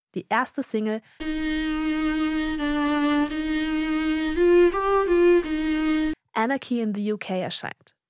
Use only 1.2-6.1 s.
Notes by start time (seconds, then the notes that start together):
1.20 D#4
2.58 D4
3.30 D#4
4.36 F4
4.72 G4
5.07 F4
5.44 D#4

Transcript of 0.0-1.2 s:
Die erste Single